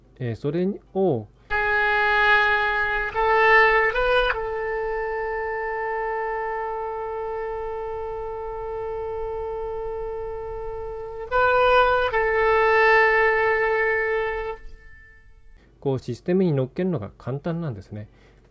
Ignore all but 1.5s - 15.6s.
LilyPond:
\new Staff \with { instrumentName = "oboe" } { \time 4/4 \tempo 4 = 147 gis'1 | a'2 b'4 a'4~ | a'1~ | a'1~ |
a'1~ | a'1 | b'2 a'2~ | a'1 | }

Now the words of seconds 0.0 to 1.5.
えそれを